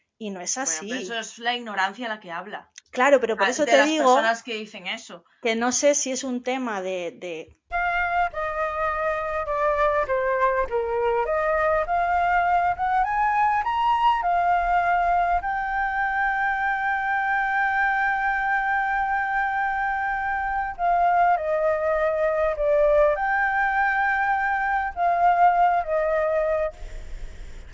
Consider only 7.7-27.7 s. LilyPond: \new Staff \with { instrumentName = "flute" } { \time 4/4 \tempo 4 = 101 f''4 dis''2 d''4 | c''4 ais'4 dis''4 f''4~ | f''8 fis''8 gis''4 ais''4 f''4~ | f''4 g''2.~ |
g''1~ | g''2 f''4 dis''4~ | dis''4 d''4 g''2~ | g''4 f''4. dis''4. | }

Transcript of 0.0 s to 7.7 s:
Y no es así. Bueno, eso es la ignorancia la que habla. Claro, pero por eso de te las digo. personas que dicen eso. Que no sé si es un tema de, de.